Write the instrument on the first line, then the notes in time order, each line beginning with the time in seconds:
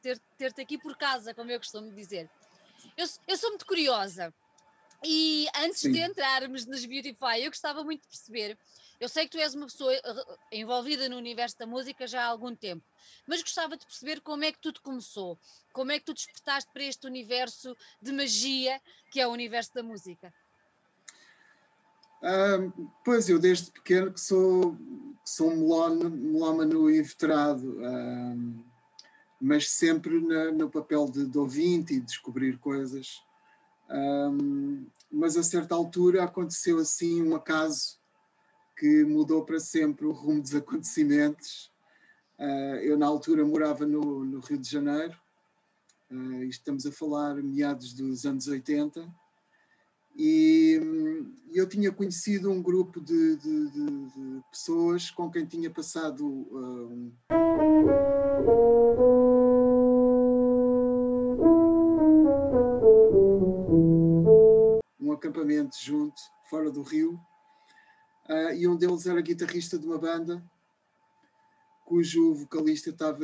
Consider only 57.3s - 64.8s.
tuba
57.30 E4
57.57 D#4
57.86 C#4
58.46 A#3
58.96 B3
61.41 E4
61.97 D#4
62.23 C#4
62.52 B3
62.81 A3
63.11 G3
63.39 F#3
63.68 E3
64.24 A3